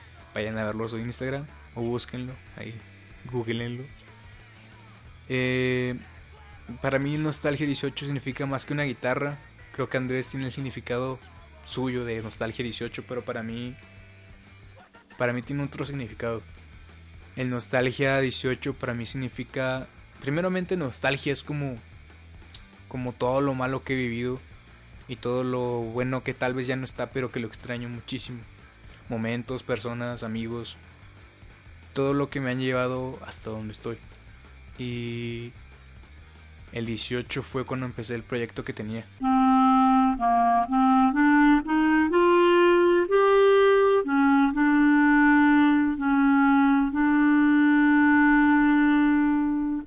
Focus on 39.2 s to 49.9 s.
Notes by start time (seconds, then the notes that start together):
39.20 C4
40.17 A#3
40.68 C4
41.12 D4
41.65 D#4
42.09 F4
43.08 G4
44.03 C#4
44.52 D4
45.97 C#4
46.91 D4